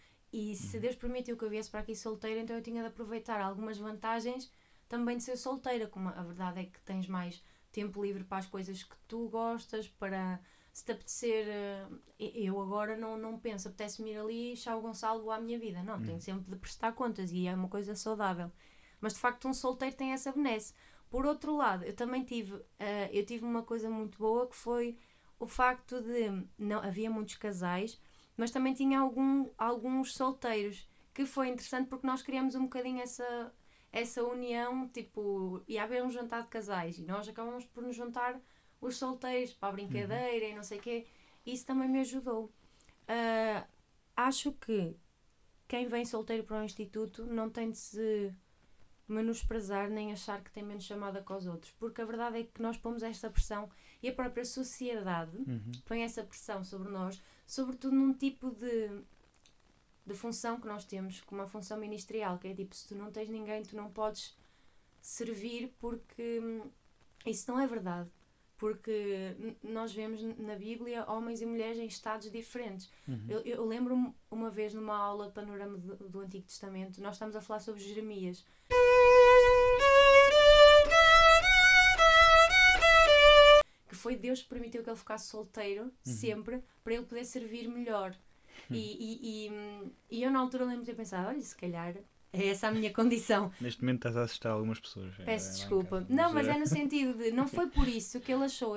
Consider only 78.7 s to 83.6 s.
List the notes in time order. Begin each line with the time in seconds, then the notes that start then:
78.70 B4
79.79 C#5
80.30 D5
80.90 E5
81.41 F#5
81.98 E5
82.49 F#5
82.81 E5
83.07 D5